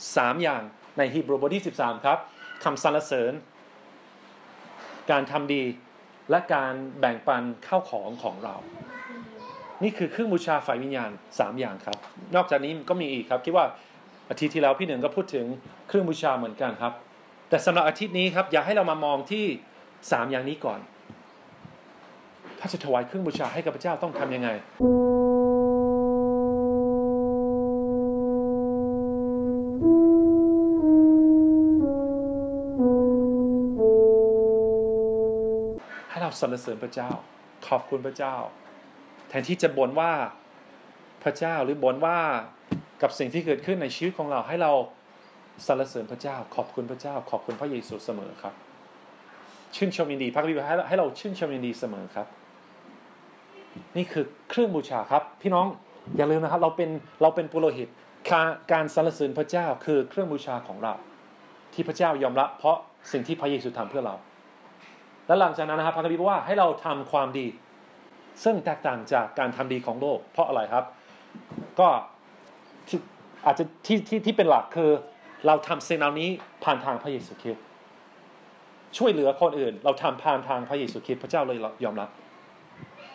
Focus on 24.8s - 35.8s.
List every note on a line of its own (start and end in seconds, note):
24.80 29.80 B3
29.80 30.78 E4
30.78 31.78 D#4
31.79 32.77 C#4
32.77 33.76 B3
33.76 35.76 A3